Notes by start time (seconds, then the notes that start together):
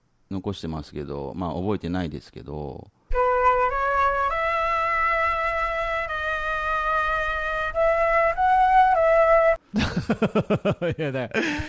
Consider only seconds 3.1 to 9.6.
3.13 B4
3.70 C#5
4.29 E5
6.08 D#5
7.73 E5
8.35 F#5
8.94 E5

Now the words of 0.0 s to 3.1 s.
残してますけど、まあ覚えてないですけど、